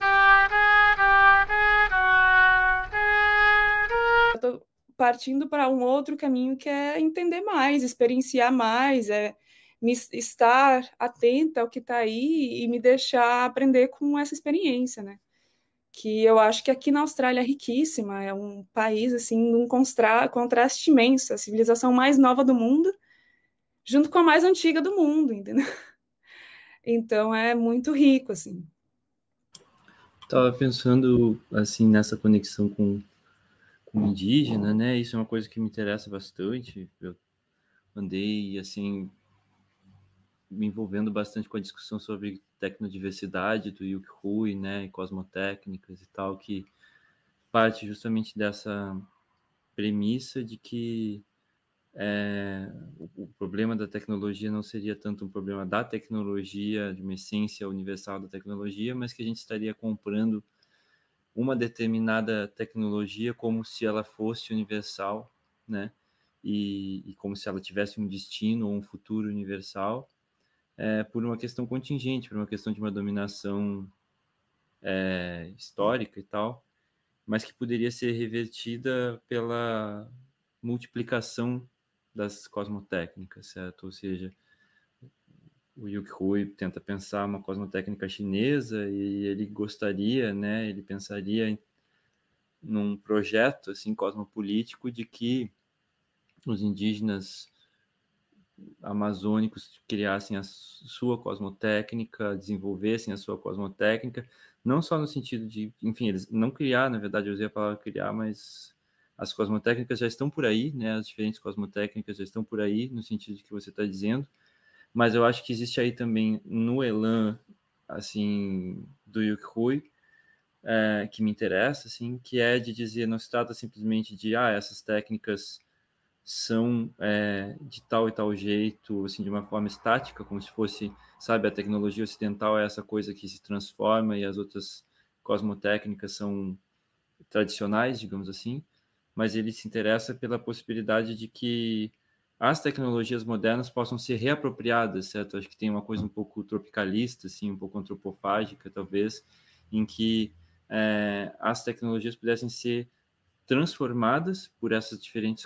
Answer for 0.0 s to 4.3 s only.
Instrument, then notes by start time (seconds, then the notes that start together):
oboe
0.00 G4
0.50 G#4
0.97 G4
1.48 G#4
1.90 F#4
2.92 G#4
3.89 A#4